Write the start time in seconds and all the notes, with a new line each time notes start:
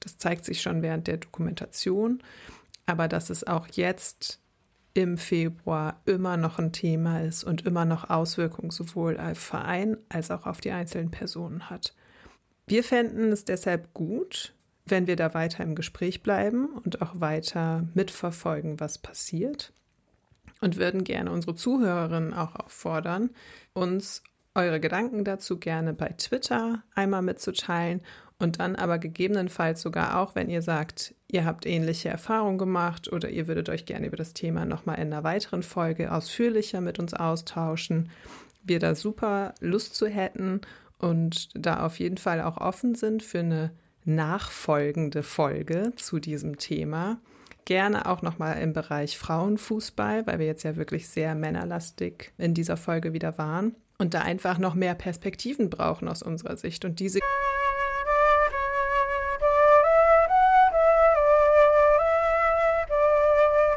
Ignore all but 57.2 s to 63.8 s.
57.20 C#5
58.05 D5
58.51 C#5
59.40 D5
59.83 E5
60.27 F#5
60.71 E5
61.15 D5
61.98 E5
62.89 D5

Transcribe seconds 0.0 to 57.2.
Das zeigt sich schon während der Dokumentation, aber dass es auch jetzt im Februar immer noch ein Thema ist und immer noch Auswirkungen sowohl auf Verein als auch auf die einzelnen Personen hat. Wir fänden es deshalb gut, wenn wir da weiter im Gespräch bleiben und auch weiter mitverfolgen, was passiert. Und würden gerne unsere Zuhörerinnen auch auffordern, uns eure Gedanken dazu gerne bei Twitter einmal mitzuteilen und dann aber gegebenenfalls sogar auch, wenn ihr sagt, ihr habt ähnliche Erfahrungen gemacht oder ihr würdet euch gerne über das Thema nochmal in einer weiteren Folge ausführlicher mit uns austauschen, wir da super Lust zu hätten und da auf jeden Fall auch offen sind für eine nachfolgende Folge zu diesem Thema. Gerne auch nochmal im Bereich Frauenfußball, weil wir jetzt ja wirklich sehr männerlastig in dieser Folge wieder waren und da einfach noch mehr Perspektiven brauchen aus unserer Sicht und diese